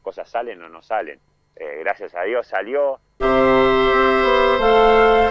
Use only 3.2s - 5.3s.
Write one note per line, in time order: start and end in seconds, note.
3.20 3.91 C3
3.20 4.60 G4
3.20 5.31 C5
3.20 4.59 E5
3.91 4.23 C4
4.23 4.58 B3
4.58 5.29 A3
4.58 5.31 A4
4.58 5.30 F5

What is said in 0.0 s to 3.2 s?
cosas salen o no salen. Eh, gracias a Dios salió,